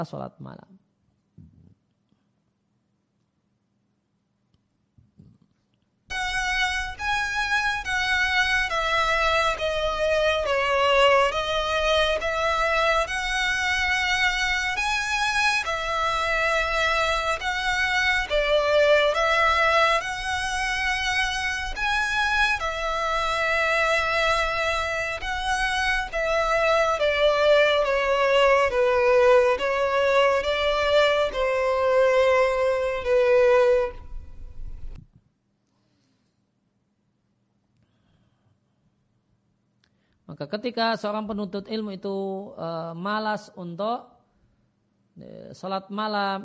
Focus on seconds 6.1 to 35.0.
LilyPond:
\new Staff \with { instrumentName = "violin" } { \time 4/4 \tempo 4 = 69 fis''4 gis''4 fis''4 e''4 | dis''4 cis''4 dis''4 e''4 | fis''2 gis''4 e''4~ | e''4 fis''4 d''4 e''4 |
fis''2 gis''4 e''4~ | e''2 fis''4 e''4 | d''4 cis''4 b'4 cis''4 | d''4 c''2 b'4 | }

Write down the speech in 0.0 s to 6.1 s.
sholat malam